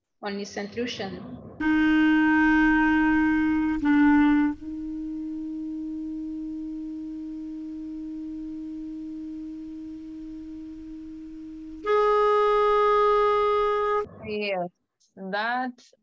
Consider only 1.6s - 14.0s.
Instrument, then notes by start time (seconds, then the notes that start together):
clarinet
1.60 D#4
3.81 D4
4.54 D#4
11.84 G#4